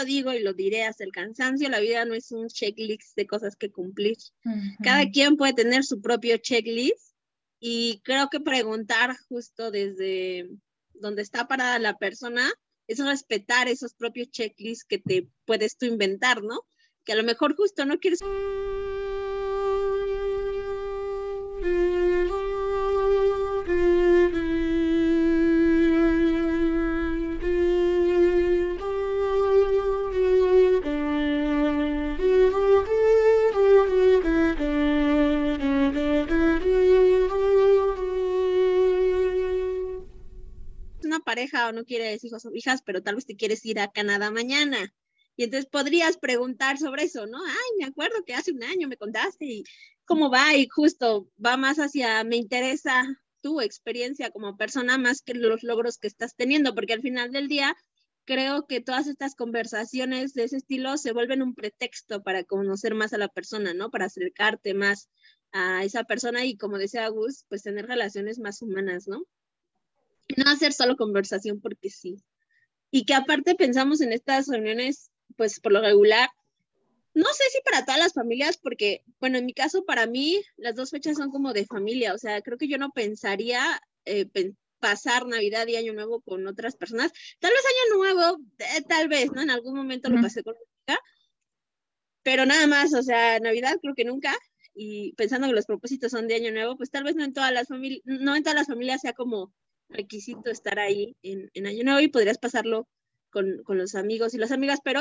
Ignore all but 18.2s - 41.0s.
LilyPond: \new Staff \with { instrumentName = "viola" } { \time 4/4 \tempo 4 = 88 g'1~ | g'4 f'4 g'2 | f'4 e'2.~ | e'4. f'2 g'8~ |
g'4. fis'4 d'4.~ | d'8 fis'8 g'8 a'4 g'8 fis'8 e'8 | d'4. cis'8 d'8 e'8 fis'4 | g'4 fis'2. | }